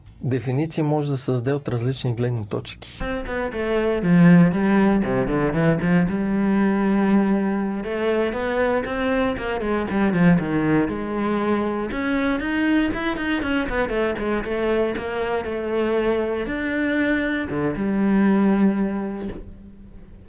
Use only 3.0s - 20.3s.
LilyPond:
\new Staff \with { instrumentName = "cello" } { \time 4/4 \tempo 4 = 118 c'8 b8 a4 f4 g4 | c8 d8 e8 f8 g2~ | g4. a4 b4 c'8~ | c'8 ais8 gis8 g8 f8 dis4 gis8~ |
gis4. cis'4 dis'4 e'8 | dis'8 cis'8 b8 a8 gis8 a4 ais8~ | ais8 a2 d'4.~ | d'8 d8 g2. | }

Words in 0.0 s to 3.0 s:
дефиниция може да се даде от различни гледни точки.